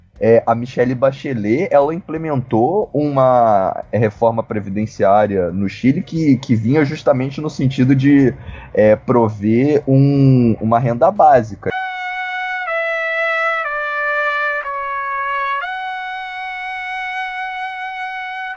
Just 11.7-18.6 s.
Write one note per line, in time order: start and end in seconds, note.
11.70 12.66 F#5
12.66 13.64 E5
13.64 14.62 D5
14.63 15.61 C#5
15.61 18.56 F#5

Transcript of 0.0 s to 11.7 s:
é, a Michelle Bachelet ela implementou uma reforma previdenciária no Chile que, que vinha justamente no sentido de é, prover um, uma renda básica.